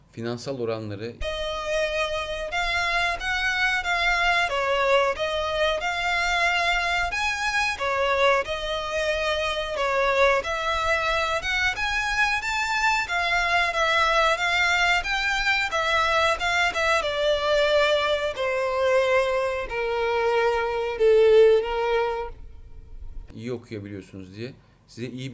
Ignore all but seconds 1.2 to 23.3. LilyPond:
\new Staff \with { instrumentName = "violin" } { \time 4/4 \tempo 4 = 91 dis''2 f''4 fis''4 | f''4 cis''4 dis''4 f''4~ | f''4 gis''4 cis''4 dis''4~ | dis''4 cis''4 e''4. fis''8 |
gis''4 a''4 f''4 e''4 | f''4 g''4 e''4 f''8 e''8 | d''2 c''2 | ais'2 a'4 ais'4 | }